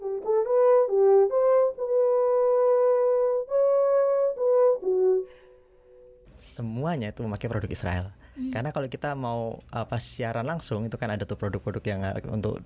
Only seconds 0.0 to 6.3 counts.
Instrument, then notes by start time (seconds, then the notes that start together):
horn
0.00 G4
0.24 A4
0.45 B4
0.88 G4
1.29 C5
1.77 B4
3.48 C#5
4.36 B4
4.82 F#4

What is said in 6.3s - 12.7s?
semuanya itu memakai produk Israel Hmm. Karena kalau kita mau apa siaran langsung itu kan ada tuh produk-produk yang uh, untuk